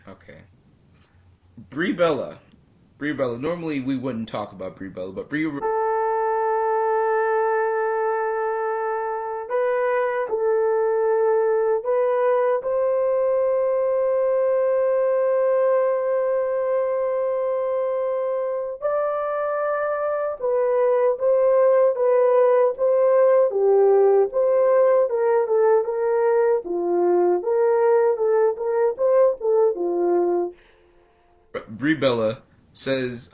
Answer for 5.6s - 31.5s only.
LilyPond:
\new Staff \with { instrumentName = "horn" } { \time 4/4 \tempo 4 = 77 a'1~ | a'4 b'4 a'2 | b'4 c''2.~ | c''1~ |
c''4 d''2 b'4 | c''4 b'4 c''4 g'4 | c''4 ais'8 a'8 ais'4 f'4 | ais'4 a'8 ais'8 c''8 a'8 f'4 | }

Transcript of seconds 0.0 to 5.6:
Okay. Brie Bella. Brie Bella. Normally we wouldn't talk about Brie Bella, but Brie,